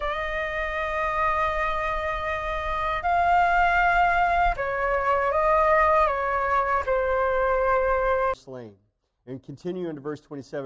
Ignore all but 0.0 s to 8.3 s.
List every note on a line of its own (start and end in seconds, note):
0.00 3.02 D#5
3.02 4.54 F5
4.56 5.31 C#5
5.31 6.07 D#5
6.07 6.83 C#5
6.86 8.34 C5